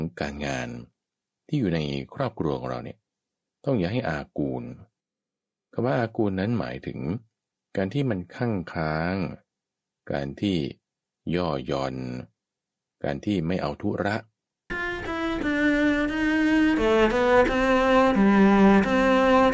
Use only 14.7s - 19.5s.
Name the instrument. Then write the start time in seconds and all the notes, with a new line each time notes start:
cello
14.70 F4
15.06 E4
15.42 D4
16.08 D#4
16.77 A3
17.10 B3
17.48 C4
18.15 G3
18.84 C4